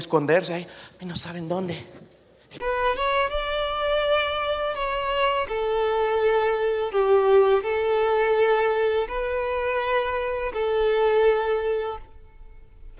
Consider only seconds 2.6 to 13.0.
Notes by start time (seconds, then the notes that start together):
2.60 B4
2.96 C#5
3.30 D5
4.74 C#5
5.48 A4
6.91 G4
7.63 A4
9.07 B4
10.53 A4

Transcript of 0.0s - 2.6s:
esconderse y no saben dónde. El